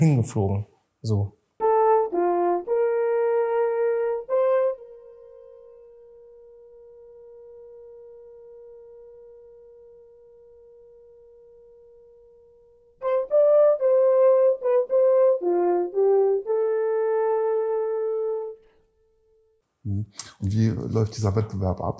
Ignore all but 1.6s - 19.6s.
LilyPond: \new Staff \with { instrumentName = "horn" } { \time 4/4 \tempo 4 = 113 a'4 f'4 ais'2~ | ais'4 c''4 ais'2~ | ais'1~ | ais'1~ |
ais'1~ | ais'4. c''8 d''4 c''4~ | c''8 b'8 c''4 f'4 g'4 | a'1 | }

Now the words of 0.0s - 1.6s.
hingeflogen. So.